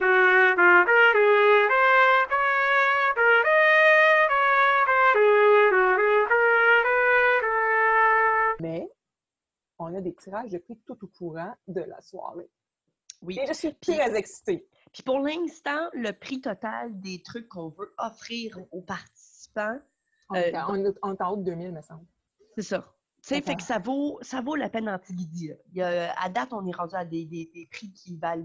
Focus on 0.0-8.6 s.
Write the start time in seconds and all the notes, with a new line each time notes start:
0.00 F#4
0.57 F4
0.86 A#4
1.14 G#4
1.69 C5
2.30 C#5
3.16 A#4
3.43 D#5
4.29 C#5
4.86 C5
5.14 G#4
5.71 F#4
5.97 G#4
6.29 A#4
6.84 B4
7.42 A4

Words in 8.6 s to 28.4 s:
Mais on a des tirages de prix tout au courant de la soirée. Oui. Et je suis très excitée. Puis pour l'instant, le prix total des trucs qu'on veut offrir aux participants, On, est, Euh, on est- on est en haut de 2000, me semble. c'est ça. Tu sais, fait que ça vaut, ça vaut la peine d'Antiguidi. là. Il y a- À date, on est rendu à des, des- des prix qui valent